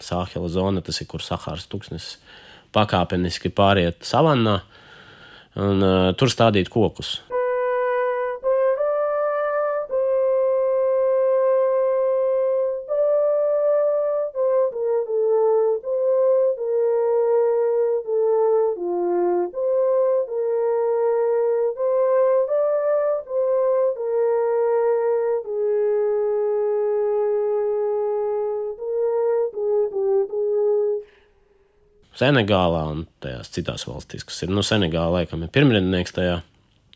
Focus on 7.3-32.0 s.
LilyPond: \new Staff \with { instrumentName = "horn" } { \time 4/4 \tempo 4 = 81 b'4. c''8 d''4. c''8~ | c''2.~ c''8 d''8~ | d''4. c''8 ais'8 a'4 c''8~ | c''8 ais'2 a'4 f'8~ |
f'8 c''4 ais'2 c''8~ | c''8 d''4 c''4 ais'4.~ | ais'8 gis'2.~ gis'8~ | gis'4 ais'4 gis'8 g'8 gis'4 | }